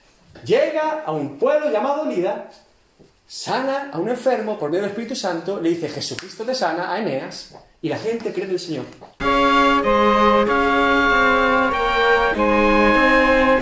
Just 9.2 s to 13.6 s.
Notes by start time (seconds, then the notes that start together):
9.20 C#4 G#4 C#5 F5
9.82 G#3 C5 D#5
10.45 C#4 C#5 F5
11.10 C4
11.70 A#3 A#4 G5
12.32 G#3 D#4 C5 G#5
12.94 C4